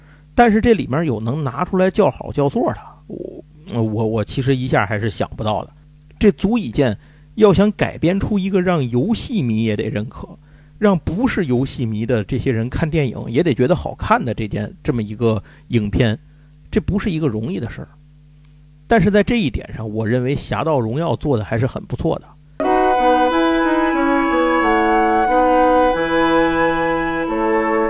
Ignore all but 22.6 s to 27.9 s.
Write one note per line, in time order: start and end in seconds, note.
22.60 22.97 D#4
22.60 22.93 F#4
22.60 23.95 B4
22.60 23.29 F#5
22.97 23.30 B3
22.97 23.29 D#4
23.29 25.26 E4
23.29 23.63 E4
23.29 24.62 G#5
23.64 23.93 D#4
23.93 24.26 C#4
23.93 25.27 C#5
24.29 24.61 B3
24.61 25.26 A3
24.61 25.93 F#5
25.26 25.92 B3
25.26 25.92 D#4
25.26 27.27 B4
25.93 27.26 E3
25.93 27.90 E4
25.93 27.25 G#5
27.27 27.90 A3
27.27 27.90 A4
27.27 27.90 C#5